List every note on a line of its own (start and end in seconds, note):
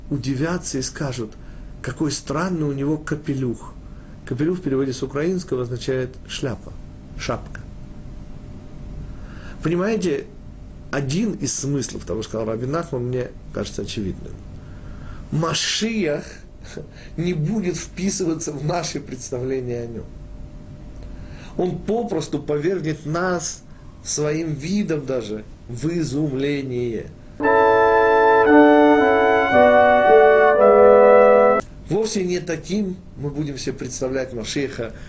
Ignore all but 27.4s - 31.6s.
27.40 28.45 C#4
27.40 28.48 E4
27.40 29.51 A4
27.40 28.45 A5
28.45 28.99 D4
28.45 30.56 F#5
28.99 29.52 C#4
28.99 29.52 E4
29.51 30.05 B3
29.51 30.54 F#4
29.51 31.60 D5
30.07 30.58 A3
30.54 31.60 G#3
30.54 31.60 B3
30.54 31.60 E5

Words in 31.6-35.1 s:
Вовсе не таким мы будем себе представлять Машеха,